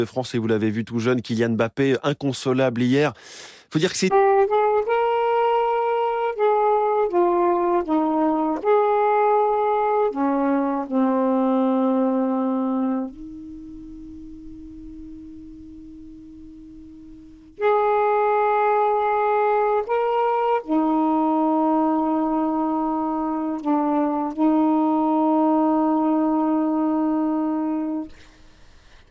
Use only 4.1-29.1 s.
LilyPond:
\new Staff \with { instrumentName = "saxophone" } { \time 4/4 \tempo 4 = 80 g'8 gis'8 ais'2 gis'4 | f'4 dis'4 gis'2 | cis'4 c'2. | dis'1~ |
dis'2 gis'2~ | gis'4 ais'4 dis'2~ | dis'2 d'4 dis'4~ | dis'1 | }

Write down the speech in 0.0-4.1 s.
de France, et vous l'avez vu tout jeune, Kylian Mbappé, inconsolable hier. faut dire que c'est